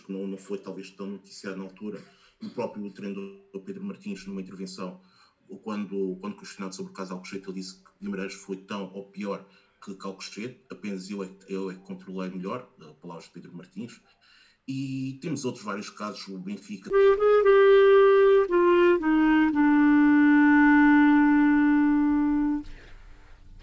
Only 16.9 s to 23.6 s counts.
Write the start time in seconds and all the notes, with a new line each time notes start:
16.90 G4
17.17 G#4
17.43 G4
18.48 F4
18.98 D#4
19.51 D4